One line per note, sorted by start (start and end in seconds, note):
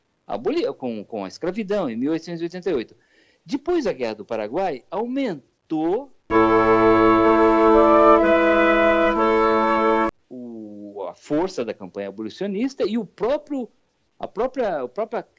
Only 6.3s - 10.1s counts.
6.30 7.23 A2
6.30 10.09 E4
6.30 8.21 A4
6.30 7.72 C#5
7.23 8.18 A3
7.73 8.17 D5
8.17 9.14 G#3
8.17 9.17 B4
8.17 9.12 E5
9.14 10.09 A3
9.14 10.09 A4
9.14 10.09 C#5